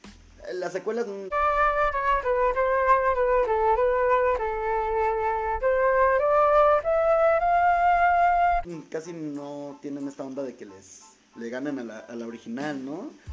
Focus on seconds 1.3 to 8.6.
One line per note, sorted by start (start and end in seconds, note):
1.30 1.92 D5
1.92 2.22 C#5
2.23 2.54 B4
2.54 3.15 C5
3.15 3.45 B4
3.46 3.75 A4
3.75 4.37 B4
4.38 5.61 A4
5.61 6.19 C5
6.19 6.80 D5
6.83 7.39 E5
7.39 8.62 F5